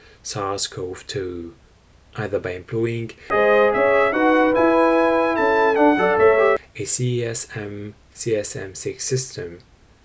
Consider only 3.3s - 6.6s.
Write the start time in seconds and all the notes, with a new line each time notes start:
3.30 G#3 G#4 C5 D#5
3.73 C#4 C#5 E5
4.12 D#4 F#4 B4 F#5
4.53 E4 G#5
5.35 C#4 A4 A5
5.75 D4 F#5
5.97 F#3 A4 D5
6.18 A3 C#5 E5
6.37 G4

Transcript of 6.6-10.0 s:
a CSM CSM6 system,